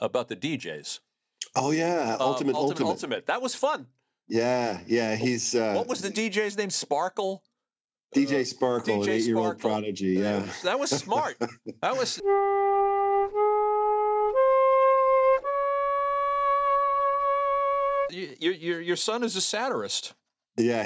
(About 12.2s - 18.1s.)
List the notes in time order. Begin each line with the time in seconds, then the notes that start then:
12.20 G4
13.30 G#4
14.32 C5
15.41 C#5